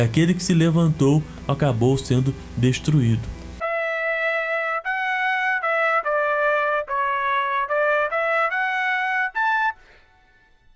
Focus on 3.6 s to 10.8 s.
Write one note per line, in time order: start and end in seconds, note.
3.60 4.83 E5
4.84 5.61 F#5
5.61 6.02 E5
6.04 6.86 D5
6.88 7.68 C#5
7.68 8.09 D5
8.10 8.50 E5
8.50 9.32 F#5
9.34 9.75 A5